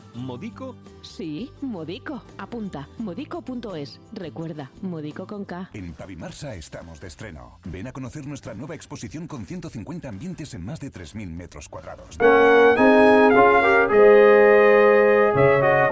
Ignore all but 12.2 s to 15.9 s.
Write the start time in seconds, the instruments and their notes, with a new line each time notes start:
12.20 tuba A#3, trombone C#4, horn A#4, trumpet F#5
12.75 tuba C4, trombone D#4, horn G#4, trumpet G#5
13.29 tuba C#4, trombone F4, trumpet F5
13.61 trombone G4, horn A#4
13.88 tuba G#3, trombone G#4, horn C5, trumpet D#5
15.33 tuba C#3, horn C#5, trumpet E5
15.61 trombone F#4, trumpet D#5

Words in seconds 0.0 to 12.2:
¿Modico? Sí, Modico. Apunta, modico.es. Recuerda, Modico con K. En Pavimarsa estamos de estreno. Ven a conocer nuestra nueva exposición con 150 ambientes en más de 3.000 metros cuadrados,